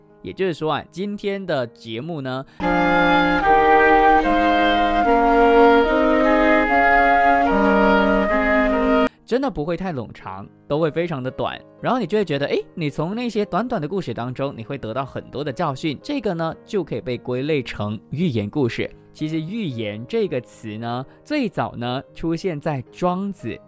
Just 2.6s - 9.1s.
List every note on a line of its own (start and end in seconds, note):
2.60 3.42 F3
2.60 3.41 D4
2.60 3.42 F5
2.60 3.41 G#5
3.41 4.24 D#3
3.41 5.03 D#4
3.41 4.22 G4
3.41 4.22 G5
4.22 5.04 G#3
4.22 5.03 C5
4.22 5.83 F5
5.03 5.85 A#3
5.03 5.84 C#4
5.03 6.24 A#4
5.83 6.67 C4
5.83 6.66 D#4
5.83 6.64 D#5
6.24 7.45 G#4
6.66 8.28 C#4
6.66 7.48 C#4
6.66 7.48 F5
7.45 8.27 G3
7.45 8.26 A#4
7.45 9.07 D#5
8.27 9.07 G#3
8.27 9.07 C4
8.27 8.70 G#4
8.71 9.07 A#4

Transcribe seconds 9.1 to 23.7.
真的不会太冗长，都会非常的短。然后你就会觉得，哎，你从那些短短的故事当中，你会得到很多的教训。这个呢，就可以被归类成寓言故事。其实“寓言”这个词呢，最早呢出现在《庄子》